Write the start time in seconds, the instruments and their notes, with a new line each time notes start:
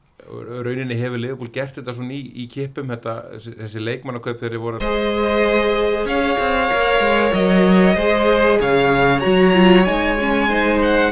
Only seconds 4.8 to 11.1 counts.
4.80 cello G#3, viola G#4, violin C5 D#5
6.05 cello C#4, violin C#5 F5
6.38 cello C4
6.68 cello A#3, viola A#4
6.99 cello G#3
7.33 cello F#3, violin D#5
7.94 cello G#3, viola G#4, violin C5
8.60 cello C#3, violin C#5 F5
9.20 cello F#3, viola F#4, violin A#5
9.53 viola F4
9.84 cello G#3, viola D#4, violin G#5
10.19 viola C#4
10.49 viola D#4, violin C5
10.81 violin F#5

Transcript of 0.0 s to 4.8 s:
rauninni hefur Liverpool gert þetta svona í, í kipum þetta, þessi, leikmannakaup þegar þeir voru